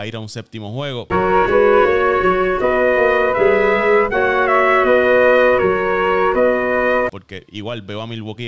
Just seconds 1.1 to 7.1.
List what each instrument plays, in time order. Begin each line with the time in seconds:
1.10 tuba F#3, clarinet F#4, flute A#4, trumpet C#5
1.46 tuba G#3, flute B4
1.83 tuba A#3, flute C#5
2.21 tuba F#3
2.60 tuba B3, flute B4, trumpet D#5
2.96 tuba A#3
3.33 tuba G3, clarinet G#4, trumpet E5
3.74 tuba G#3
4.10 tuba A#3, clarinet F#4, flute C#5, trumpet F#5
4.47 trumpet E5
4.83 tuba B3, flute B4, trumpet D#5
5.58 tuba F#3, flute A#4, trumpet C#5
6.33 tuba B3, flute B4, trumpet D#5